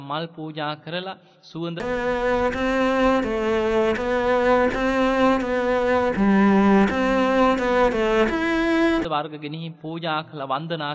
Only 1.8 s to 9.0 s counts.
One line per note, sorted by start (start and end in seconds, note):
1.80 2.52 B3
2.53 3.23 C4
3.23 3.95 A3
3.96 4.68 B3
4.73 5.40 C4
5.40 6.12 B3
6.16 6.88 G3
6.90 7.58 C4
7.58 7.92 B3
7.92 8.28 A3
8.29 9.01 E4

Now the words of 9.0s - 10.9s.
වර්ග ගෙනihin පූජා කළ වන්දනා